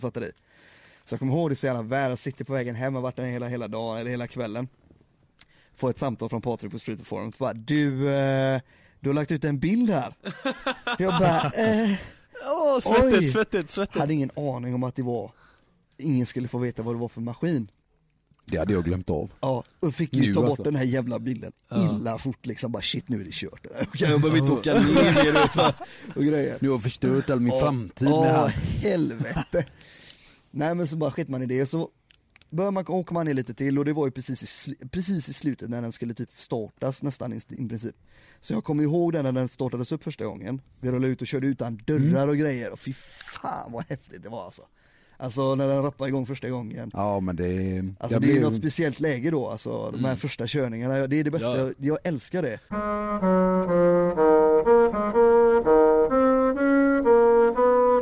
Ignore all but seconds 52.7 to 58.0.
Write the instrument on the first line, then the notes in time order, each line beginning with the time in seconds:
bassoon
52.71 G#3
53.20 F#3
53.66 F3
54.15 D#3
54.64 A#3
54.92 G#3
55.12 A#3
55.63 D#3
56.08 C4
56.54 C#4
57.04 A#3
57.54 B3